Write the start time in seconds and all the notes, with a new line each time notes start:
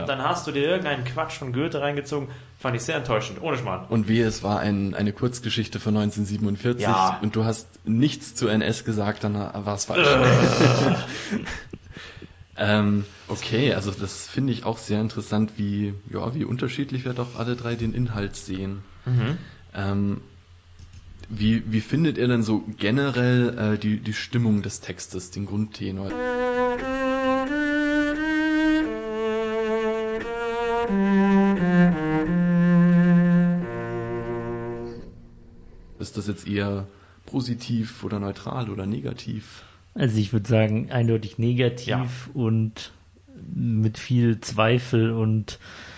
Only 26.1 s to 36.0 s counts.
26.10 B3
26.80 C4
27.47 D4
28.15 D#4
28.84 A3
30.21 A#3
30.87 G3
31.59 F3
31.92 D#3
32.26 F3
33.61 A#2